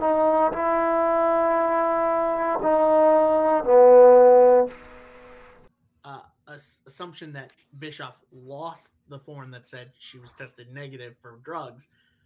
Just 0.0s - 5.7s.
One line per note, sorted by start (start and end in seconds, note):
0.00 0.52 D#4
0.52 2.59 E4
2.62 3.64 D#4
3.64 4.67 B3